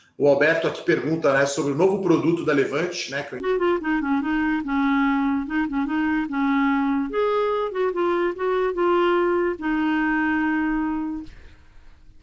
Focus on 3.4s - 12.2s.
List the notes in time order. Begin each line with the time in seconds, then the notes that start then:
3.40 F#4
3.58 F4
3.80 D#4
4.01 C#4
4.21 D#4
4.64 C#4
5.46 D#4
5.68 C#4
5.85 D#4
6.28 C#4
7.09 G#4
7.71 F#4
7.92 F4
8.35 F#4
8.73 F4
9.58 D#4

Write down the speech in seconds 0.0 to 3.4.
O Alberto aqui pergunta né, sobre o novo produto da Levante, né, que é o